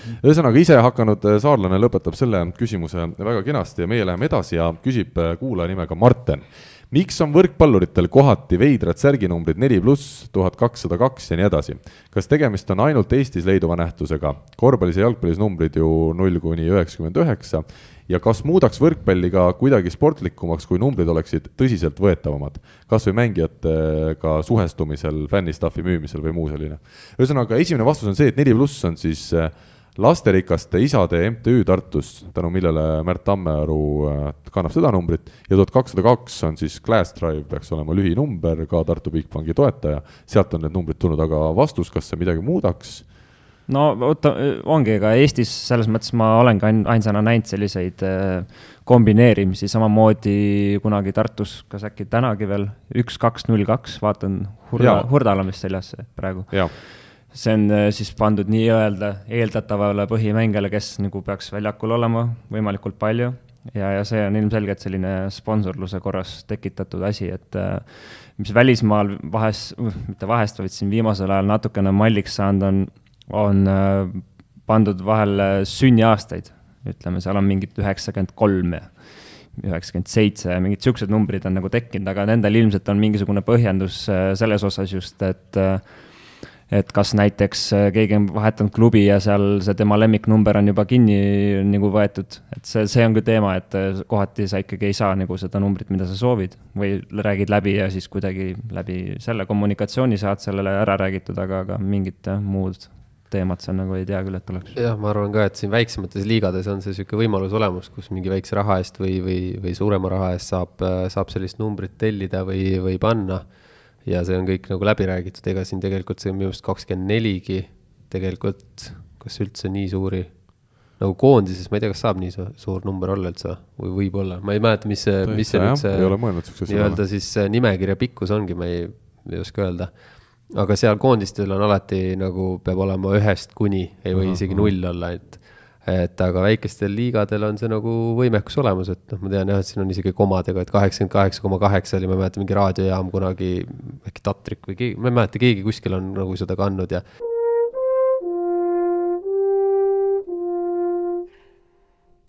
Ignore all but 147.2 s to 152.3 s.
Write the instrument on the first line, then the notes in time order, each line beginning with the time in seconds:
horn
147.20 A#4
147.73 C5
148.21 F4
149.21 G4
150.26 F4